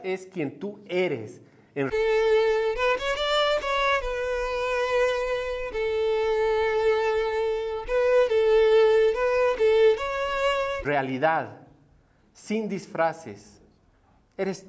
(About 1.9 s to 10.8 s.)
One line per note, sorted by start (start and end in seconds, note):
1.91 2.75 A4
2.75 2.97 B4
2.99 3.16 C#5
3.16 3.58 D5
3.61 4.01 C#5
4.01 5.71 B4
5.72 7.85 A4
7.87 8.29 B4
8.29 9.14 A4
9.14 9.56 B4
9.58 9.97 A4
9.97 10.82 C#5